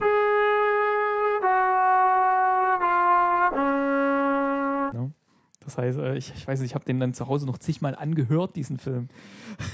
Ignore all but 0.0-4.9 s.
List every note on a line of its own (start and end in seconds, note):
0.00 1.41 G#4
1.41 2.80 F#4
2.80 3.51 F4
3.54 4.92 C#4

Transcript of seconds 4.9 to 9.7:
Ne? Das heißt, äh, ich, ich weiß nicht, ich habe den dann zu Hause noch zigmal angehört, diesen Film.